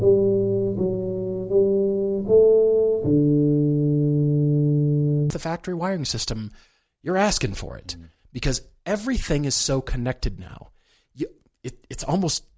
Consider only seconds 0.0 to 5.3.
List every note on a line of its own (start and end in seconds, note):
0.00 0.76 G3
0.77 1.49 F#3
1.49 2.25 G3
2.27 3.03 A3
3.03 5.30 D3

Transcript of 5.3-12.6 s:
the factory wiring system, you're asking for it Mm-hmm. because everything is so connected now. You, it, it's almost